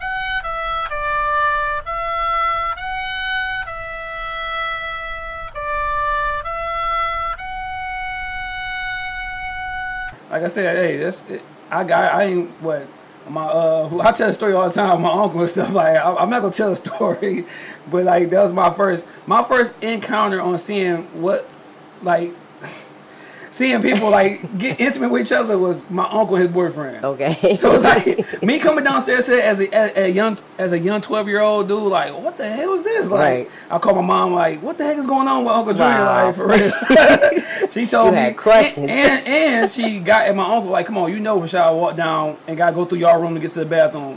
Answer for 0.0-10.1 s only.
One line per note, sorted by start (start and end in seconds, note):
0.00 0.43 F#5
0.43 0.89 E5
0.89 1.81 D5
1.85 2.76 E5
2.76 3.66 F#5
3.66 5.50 E5
5.54 6.44 D5
6.44 7.36 E5
7.37 10.12 F#5